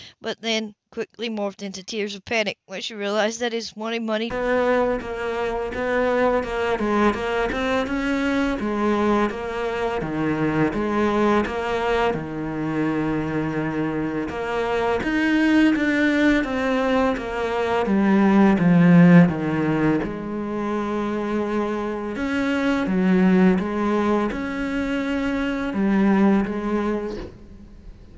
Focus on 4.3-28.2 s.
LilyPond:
\new Staff \with { instrumentName = "cello" } { \time 4/4 \tempo 4 = 84 b4 ais4 b4 ais8 gis8 | ais8 c'8 cis'4 gis4 ais4 | dis4 gis4 ais4 dis4~ | dis2 ais4 dis'4 |
d'4 c'4 ais4 g4 | f4 dis4 gis2~ | gis4 cis'4 fis4 gis4 | cis'2 g4 gis4 | }